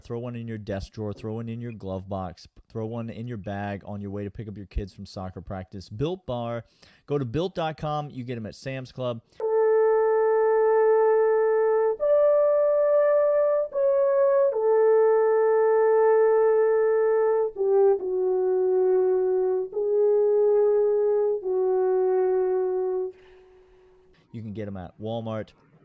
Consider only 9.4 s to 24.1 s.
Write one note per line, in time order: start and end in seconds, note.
9.40 11.97 A4
11.99 13.71 D5
13.72 14.52 C#5
14.52 17.52 A4
17.55 17.98 G4
17.99 19.70 F#4
19.72 21.42 G#4
21.42 23.13 F#4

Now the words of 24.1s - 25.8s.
You can get them at Walmart